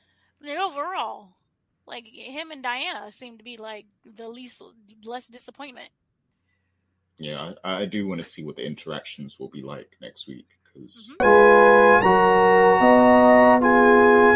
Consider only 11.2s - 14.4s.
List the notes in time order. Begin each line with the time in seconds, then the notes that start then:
11.20 G#3 F4 B4 G#5
12.00 F#3 F#4 A#4 A#5
12.79 B3 D#5
13.60 F4 G#4 G#5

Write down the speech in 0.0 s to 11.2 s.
But overall, like, him and Diana seem to be, like, the least, less disappointment. Yeah, I, I do want to see what the interactions will be like next week because Mhm.